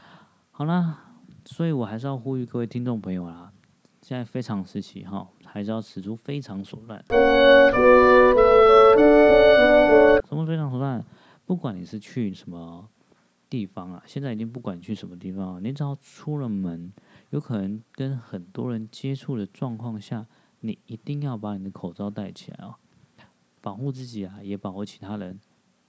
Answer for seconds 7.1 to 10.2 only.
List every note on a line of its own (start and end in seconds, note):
7.10 7.72 A#3
7.10 7.74 C#4
7.10 7.72 C#5
7.10 7.72 F#5
7.72 8.34 B3
7.72 8.36 F#4
7.72 8.65 B4
7.72 8.34 D5
8.34 8.95 A3
8.34 9.59 A4
8.34 8.96 E5
8.66 8.95 C#5
8.95 9.26 D4
8.95 9.88 D5
8.95 10.20 F#5
9.28 9.56 C#4
9.56 9.87 B3
9.56 10.20 D4
9.88 10.19 A3
9.88 10.20 C#5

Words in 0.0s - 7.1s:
好啦，所以我还是要呼吁各位听众朋友啦，现在非常时期哈，还是要使出非常手段。